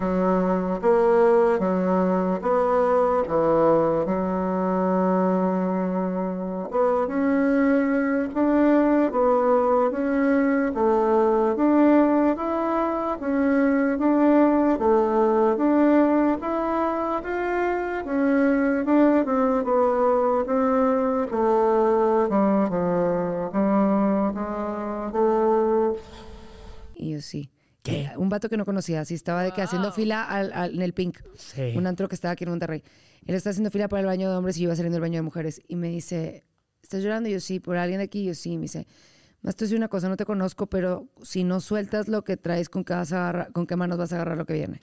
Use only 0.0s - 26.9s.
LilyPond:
\new Staff \with { instrumentName = "bassoon" } { \time 4/4 \tempo 4 = 74 fis4 ais4 fis4 b4 | e4 fis2.~ | fis16 b8 cis'4. d'4 b8.~ | b16 cis'4 a4 d'4 e'8.~ |
e'16 cis'4 d'4 a4 d'8.~ | d'16 e'4 f'4 cis'4 d'8 c'16~ | c'16 b4 c'4 a4~ a16 g8 | f4 g4 gis4 a4 | }